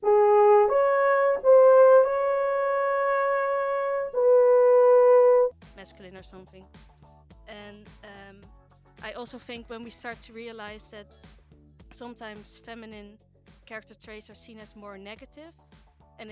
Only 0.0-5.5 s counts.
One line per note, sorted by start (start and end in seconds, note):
0.02 0.68 G#4
0.68 1.37 C#5
1.43 2.04 C5
2.04 4.11 C#5
4.13 5.51 B4